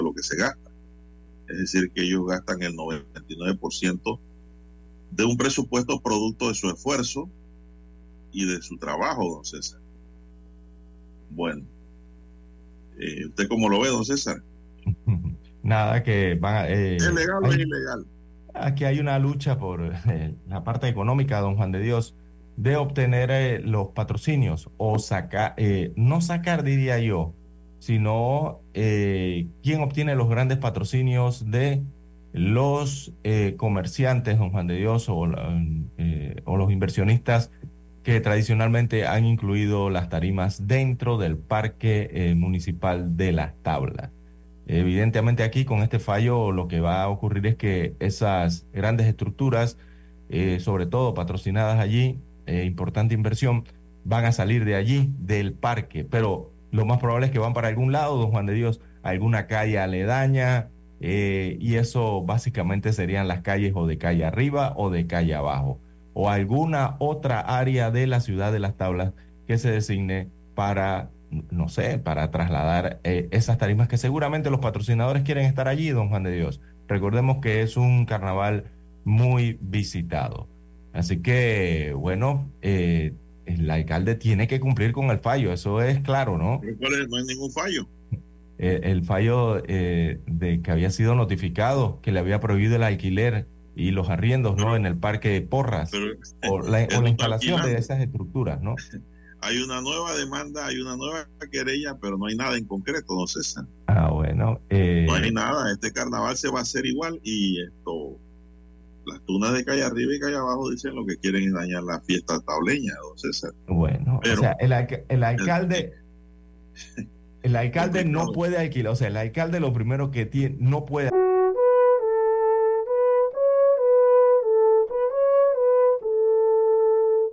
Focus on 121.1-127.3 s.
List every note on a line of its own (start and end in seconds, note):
121.10 121.54 F#4
121.54 121.99 B4
121.99 122.86 A4
122.86 123.30 B4
123.33 123.77 C#5
123.77 124.43 B4
124.43 124.87 A4
124.89 125.10 B4
125.10 125.54 C#5
125.54 125.99 B4
126.01 127.32 A4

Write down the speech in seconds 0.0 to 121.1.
lo que se gasta es decir, que ellos gastan el 99% de un presupuesto producto de su esfuerzo y de su trabajo, don César. Bueno, eh, ¿usted cómo lo ve, don César? Nada que van a... eh, ¿Es legal o hay- es ilegal? Aquí hay una lucha por eh, la parte económica, don Juan de Dios, de obtener eh, los patrocinios o sacar, eh, no sacar diría yo, sino eh, quién obtiene los grandes patrocinios de los eh, comerciantes, don Juan de Dios, eh, o los inversionistas que tradicionalmente han incluido las tarimas dentro del parque municipal de las tablas. Evidentemente aquí con este fallo lo que va a ocurrir es que esas grandes estructuras, sobre todo patrocinadas allí, importante inversión, van a salir de allí, del parque. Pero lo más probable es que van para algún lado, don Juan de Dios, alguna calle aledaña, eh, y eso básicamente serían las calles o de calle arriba o de calle abajo, o alguna otra área de la ciudad de las tablas que se designe para, no sé, para trasladar eh, esas tarimas que seguramente los patrocinadores quieren estar allí, don Juan de Dios. Recordemos que es un carnaval muy visitado. Así que, bueno, eh, el alcalde tiene que cumplir con el fallo, eso es claro, ¿no? ¿cuál es? No hay ningún fallo. Eh, el fallo eh, de que había sido notificado, que le había prohibido el alquiler y los arriendos, ¿no? En el parque de Porras, Pero o la, o no instalación de esas estructuras, ¿no? Hay una nueva demanda, hay una nueva querella, pero no hay nada en concreto, don César. Ah, bueno. eh, No hay nada. Este carnaval se va a hacer igual y esto. Las tunas de calle arriba y calle abajo dicen lo que quieren es dañar la fiesta tableña, don César. Bueno, Pero- o sea, el, el alcalde, el alcalde no puede alquilar, o sea, el alcalde lo primero que tiene, no puede